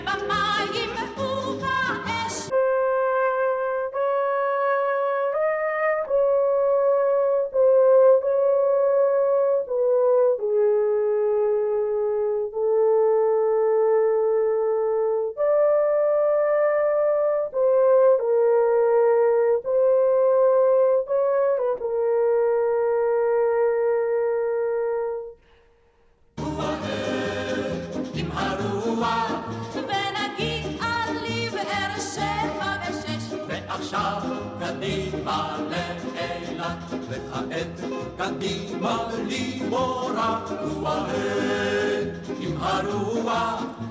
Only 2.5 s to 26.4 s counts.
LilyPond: \new Staff \with { instrumentName = "horn" } { \time 4/4 \tempo 4 = 84 c''2 cis''2 | dis''4 cis''2 c''4 | cis''2 b'4 gis'4~ | gis'2 a'2~ |
a'2 d''2~ | d''4 c''4 ais'2 | c''2 cis''8. b'16 ais'4~ | ais'1 | }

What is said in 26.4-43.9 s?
וואהי, עם הרוח, ונגיע לבאר שבע ושש. ועכשיו קדימה לאילת. וכעת קדימה בלי מורא, וואהי, עם הרוח.